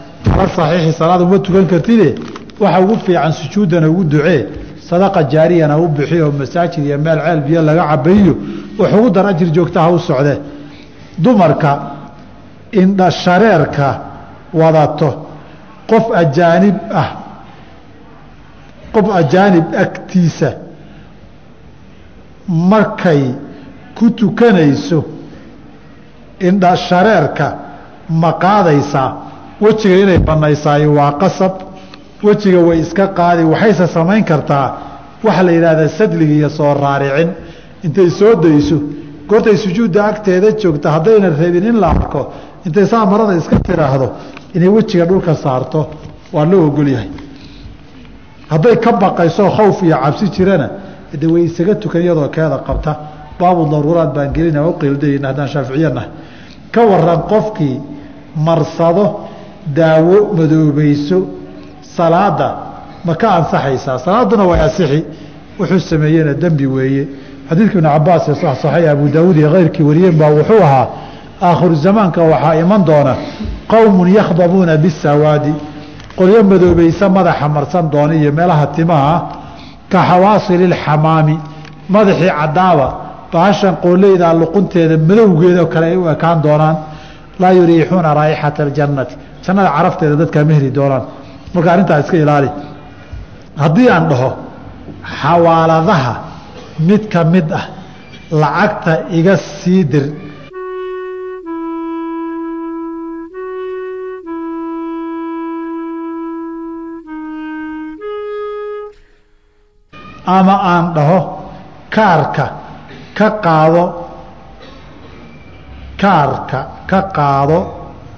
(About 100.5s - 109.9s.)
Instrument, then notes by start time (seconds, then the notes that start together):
clarinet
100.50 F#4
101.42 E4
103.30 F#4
104.22 E4
107.03 D#4
107.97 G#4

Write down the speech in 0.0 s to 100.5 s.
Ala saxiixi salaad uma tukan kartide waxa ugu fiican sujuudana ugu ducee sadaqa jaariyana u bixi oo masaajid iyo meel ceel biyo laga cabayiyo wax ugu dar ajir joogtaha u socde. Dumarka indha shareerka wadato qof ajaanib ah qof ajaanib agtiisa markay ku tukanayso indha shareerka ma qaadaysaa wejiga inay banaysaay waa qasab. Wejiga way iska qaadi waxayse samayn kartaa. Waxa la yidhahdaa sadliga iyo soo raaricin. Intay soo dayso goortay sujuudda agteeda joogta haddayna rabin in la arko intay saa marada iska tiraahdo inay wejiga dhulka saarto waa loo ogolyahay hadday ka baqayso khawf iyo cabsi jirana de way isaga tukan iyadoo keeda qabta baabu daruuraad baan gelina u qildayna haddaan shaaficiyanahay ka waran qofkii marsado daawo madoobayso salaada ma ka ansaxaysaa. Salaaduna way asixi wuxuu sameeyena dembi weeye. Xadiidka ibnu cabaas ee saxsaxay abu daawuud iyo keyrkii wariyeen baa wuxuu ahaa aakhiru zamaanka waxaa iman doona qowmun yakhdabuuna bisawaadi qolyo madoobaysa madaxa marsan doona iyo meelaha timaha ka xawaasili lxamaami madaxii cadaaba baashan qooleydaa luqunteeda madowgeedao kale ay u ekaan doonaan laa yuriixuuna raa'ixata aljannati. Jannada carafteeda dadkaa ma heli doonaan. Marka arrintaa iska ilaali. Haddii aan dhaho xawaaladaha mid ka mid ah lacagta iga sii dir